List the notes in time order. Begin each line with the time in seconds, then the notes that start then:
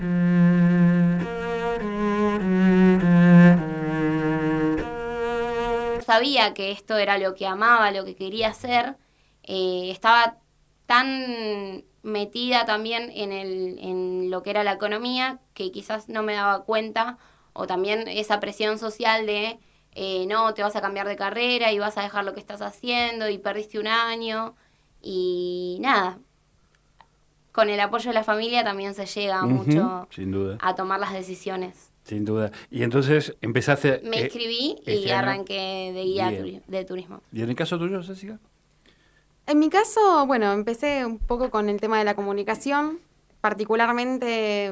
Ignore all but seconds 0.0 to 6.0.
0.00 F3
1.22 A#3
1.80 G#3
2.39 F#3
3.01 F3
3.57 D#3
4.80 A#3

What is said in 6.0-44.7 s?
sabía que esto era lo que amaba, lo que quería hacer, eh, estaba tan metida también en, el, en lo que era la economía que quizás no me daba cuenta, o también esa presión social de, eh, no, te vas a cambiar de carrera y vas a dejar lo que estás haciendo y perdiste un año, y nada. Con el apoyo de la familia también se llega mucho a tomar las decisiones. Sin duda. Y entonces empezaste... Me eh, inscribí y este arranqué de guía de turismo. ¿Y en el caso tuyo, Cecilia? En mi caso, bueno, empecé un poco con el tema de la comunicación. Particularmente